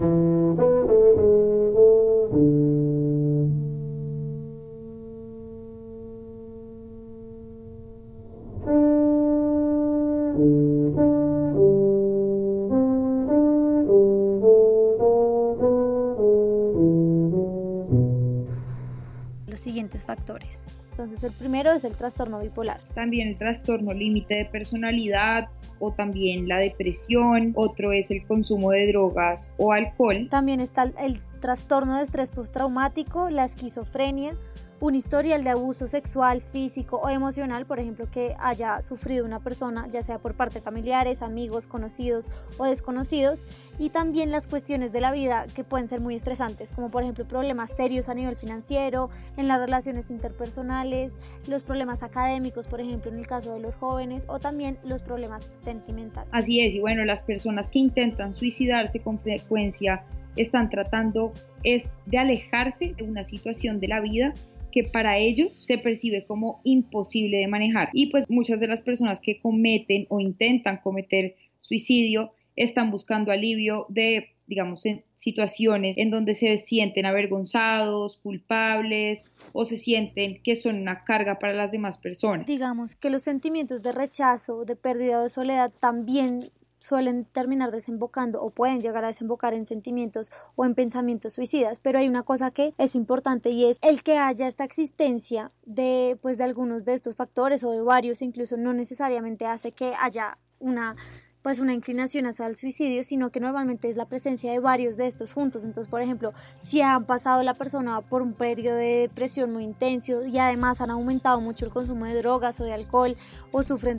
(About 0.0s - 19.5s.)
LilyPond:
\new Staff \with { instrumentName = "tuba" } { \time 4/4 \tempo 4 = 104 e4 b8 a8 gis4 a4 | d2 a2~ | a1~ | a2. d'4~ |
d'2 d4 d'4 | g2 c'4 d'4 | g4 a4 ais4 b4 | gis4 e4 fis4 b,4 | }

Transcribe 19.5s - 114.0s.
los siguientes factores. Entonces, el primero es el trastorno bipolar. También el trastorno límite de personalidad o también la depresión. Otro es el consumo de drogas o alcohol. También está el trastorno de estrés postraumático, la esquizofrenia, un historial de abuso sexual, físico o emocional, por ejemplo, que haya sufrido una persona, ya sea por parte de familiares, amigos, conocidos o desconocidos, y también las cuestiones de la vida que pueden ser muy estresantes, como por ejemplo problemas serios a nivel financiero, en las relaciones interpersonales, los problemas académicos, por ejemplo, en el caso de los jóvenes, o también los problemas sentimentales. Así es, y bueno, las personas que intentan suicidarse con frecuencia están tratando es de alejarse de una situación de la vida que para ellos se percibe como imposible de manejar. Y pues muchas de las personas que cometen o intentan cometer suicidio están buscando alivio de, digamos, en situaciones en donde se sienten avergonzados, culpables o se sienten que son una carga para las demás personas. Digamos que los sentimientos de rechazo, de pérdida de soledad también suelen terminar desembocando o pueden llegar a desembocar en sentimientos o en pensamientos suicidas, pero hay una cosa que es importante y es el que haya esta existencia de pues de algunos de estos factores o de varios incluso no necesariamente hace que haya una pues una inclinación hacia el suicidio, sino que normalmente es la presencia de varios de estos juntos. Entonces, por ejemplo, si han pasado la persona por un periodo de depresión muy intenso y además han aumentado mucho el consumo de drogas o de alcohol o sufren